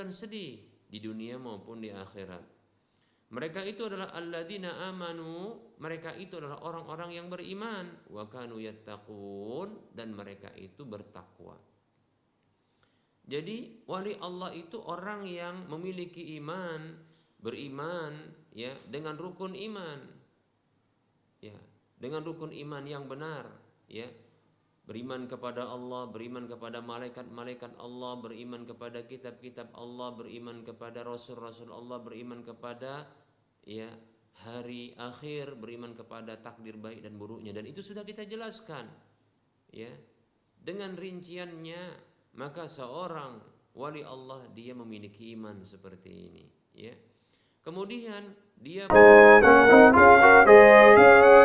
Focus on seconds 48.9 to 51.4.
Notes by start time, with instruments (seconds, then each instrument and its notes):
48.90 tuba G#3, trombone D#4, horn C5, trumpet G#5
49.41 tuba A#3, trombone C#4, horn A#4, trumpet F#5
49.68 tuba C4, trombone D#4
49.92 tuba C#4, trombone F4, horn G#4, trumpet F5
50.21 trombone F#4, horn A#4
50.45 tuba G#3, trombone G#4, horn C5, trumpet D#5
50.96 tuba C#4, horn C#5, trumpet F5
51.22 trumpet F#5